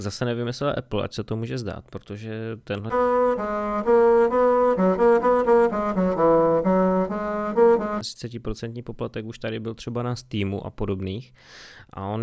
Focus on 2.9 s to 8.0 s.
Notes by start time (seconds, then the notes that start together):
2.90 B3
3.37 G#3
3.85 A#3
4.29 B3
4.76 F#3
4.97 A#3
5.21 B3
5.45 A#3
5.71 G#3
5.95 F#3
6.15 E3
6.63 F#3
7.08 G#3
7.54 A#3
7.77 G#3